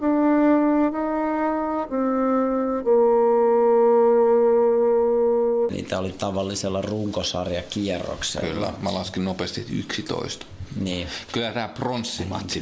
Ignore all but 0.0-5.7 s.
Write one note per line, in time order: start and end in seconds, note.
0.00 0.92 D4
0.92 1.87 D#4
1.89 2.84 C4
2.84 5.69 A#3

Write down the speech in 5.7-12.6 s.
niitä oli tavallisella runkosarjakierroksella. Kyllä, mä laskin nopeasti 11. Niin. Kyllä tämä pronssimatsi